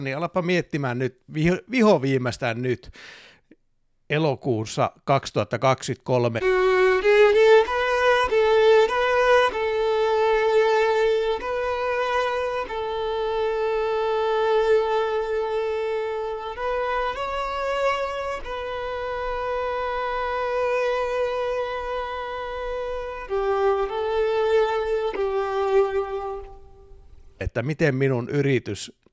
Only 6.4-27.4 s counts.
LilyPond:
\new Staff \with { instrumentName = "violin" } { \time 4/4 \tempo 4 = 96 fis'4 gis'8 a'8 b'4 a'4 | b'4 a'2. | b'2 a'2~ | a'1~ |
a'16 b'4 cis''2 b'8.~ | b'1~ | b'2. g'4 | a'2 g'2 | }